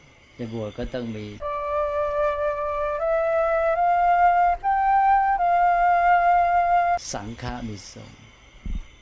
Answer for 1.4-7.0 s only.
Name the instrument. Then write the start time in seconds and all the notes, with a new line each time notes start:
flute
1.40 D5
2.99 E5
3.75 F5
4.62 G5
5.37 F5